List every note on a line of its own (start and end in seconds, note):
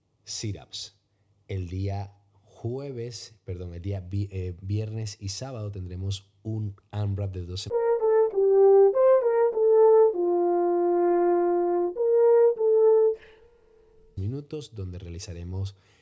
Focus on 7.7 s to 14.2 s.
7.70 7.99 A#4
7.99 8.30 A4
8.33 8.93 G4
8.93 9.22 C5
9.22 9.52 A#4
9.53 10.13 A4
10.13 11.95 F4
11.95 12.56 A#4
12.57 13.17 A4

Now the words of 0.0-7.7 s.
sit-ups. El día jueves, perdón, el día eh, viernes y sábado tendremos un unwrap de 12